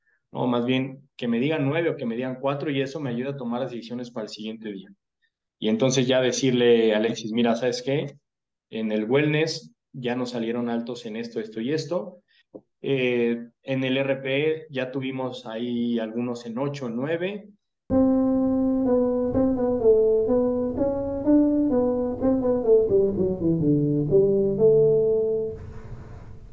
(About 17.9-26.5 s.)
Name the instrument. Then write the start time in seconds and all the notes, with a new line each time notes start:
tuba
17.90 C4
18.85 B3
19.33 C4
19.56 B3
19.80 A3
20.27 B3
20.77 C#4
21.24 D4
21.70 B3
22.21 C4
22.41 B3
22.63 A3
22.89 G3
23.17 F#3
23.40 E3
23.59 D3
24.10 G3
24.57 A3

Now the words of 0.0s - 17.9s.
No, más bien que me digan 9 o que me digan 4 y eso me ayuda a tomar las decisiones para el siguiente día. Y entonces ya decirle a Alexis, mira, ¿sabes qué? En el wellness ya nos salieron altos en esto, esto y esto. Eh, en el RP ya tuvimos ahí algunos en 8, 9